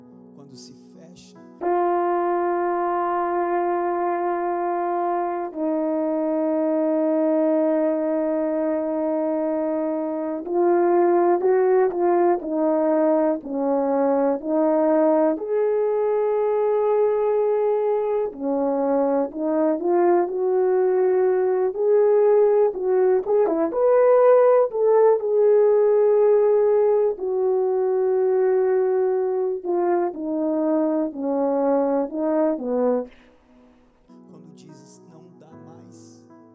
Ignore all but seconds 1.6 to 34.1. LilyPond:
\new Staff \with { instrumentName = "horn" } { \time 4/4 \tempo 4 = 61 f'1 | dis'1~ | dis'4 f'4 fis'8 f'8 dis'4 | cis'4 dis'4 gis'2~ |
gis'4 cis'4 dis'8 f'8 fis'4~ | fis'8 gis'4 fis'8 gis'16 e'16 b'4 a'8 | gis'2 fis'2~ | fis'8 f'8 dis'4 cis'4 dis'8 b8 | }